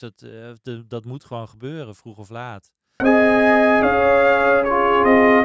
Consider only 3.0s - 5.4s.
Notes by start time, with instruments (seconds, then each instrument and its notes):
3.00 tuba C4, trombone G#4, horn D#5, trumpet G#5
3.82 tuba C#4, horn C#5, trumpet F5
4.63 trombone F4, horn G#4, trumpet C#5
5.04 tuba C4, trumpet D#5